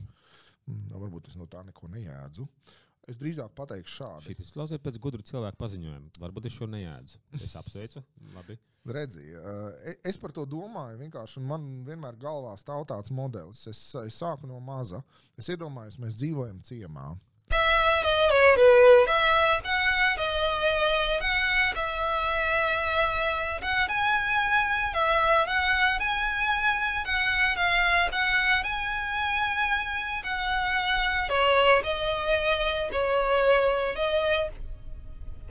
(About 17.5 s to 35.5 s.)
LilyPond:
\new Staff \with { instrumentName = "violin" } { \time 4/4 \tempo 4 = 113 e''4 dis''8 cis''8 b'4 e''4 | fis''4 dis''2 fis''4 | e''2.~ e''8 fis''8 | gis''2 e''4 fis''4 |
gis''2 fis''4 f''4 | fis''4 gis''2. | fis''2 cis''4 dis''4~ | dis''4 cis''2 dis''4 | }